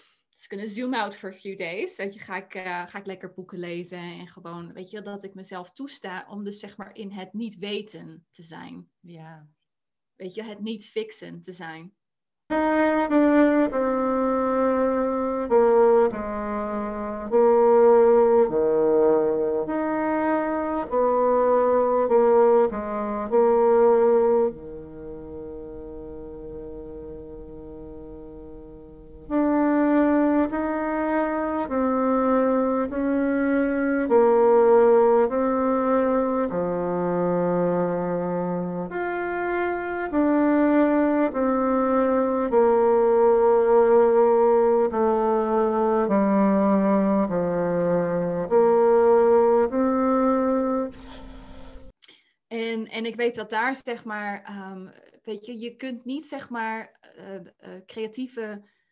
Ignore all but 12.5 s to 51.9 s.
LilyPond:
\new Staff \with { instrumentName = "bassoon" } { \time 4/4 \tempo 4 = 50 dis'8 d'8 c'4. ais8 gis4 | ais4 dis4 dis'4 b4 | ais8 gis8 ais4 dis2~ | dis2 d'4 dis'4 |
c'4 cis'4 ais4 c'4 | f2 f'4 d'4 | c'4 ais2 a4 | g4 f4 ais4 c'4 | }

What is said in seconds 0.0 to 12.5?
dus kunnen zoom out for a few days. Weet je, ga ik, uh, ga ik lekker boeken lezen en gewoon, weet je, dat ik mezelf toesta om dus zeg maar in het niet weten te zijn. Ja. Weet je, het niet fixen te zijn.